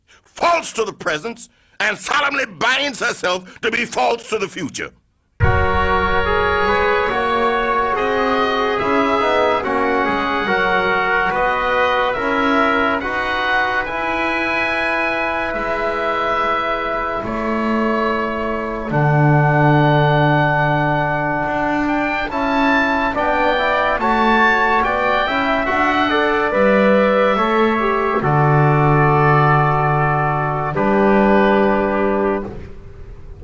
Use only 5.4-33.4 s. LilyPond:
<<
  \new Staff \with { instrumentName = "oboe" } { \time 4/4 \tempo 4 = 71 cis''2. dis''4 | e''4 fis''2 dis''4 | e''4 fis''4 gis''2 | e''2 cis''2 |
fis''2.~ fis''8 g''8 | a''4 g''4 a''4 g''4 | fis''4 e''2 d''4~ | d''2 b'2 | }
  \new Staff \with { instrumentName = "trumpet" } { \time 4/4 ais'4. b'8 cis''4 gis'4~ | gis'4 fis'8 gis'8 ais'4 b'4 | ais'4 b'2.~ | b'2 a'2~ |
a'1~ | a'4 d''4 cis''4 d''8 e''8~ | e''8 d''4. cis''4 a'4~ | a'2 g'2 | }
  \new Staff \with { instrumentName = "trombone" } { \time 4/4 fis'4 gis'4 fis'2 | e'8 dis'8 cis'4 fis'2 | e'4 fis'4 e'2~ | e'1 |
d'1 | e'4 d'8 e'8 fis'4. e'8 | fis'8 a'8 b'4 a'8 g'8 fis'4~ | fis'2 d'2 | }
  \new Staff \with { instrumentName = "double bass" } { \time 4/4 fis4. gis8 ais4 c'4 | cis'8 b8 ais8 gis8 fis4 b4 | cis'4 dis'4 e'2 | gis2 a2 |
d2. d'4 | cis'4 b4 a4 b8 cis'8 | d'4 g4 a4 d4~ | d2 g2 | }
>>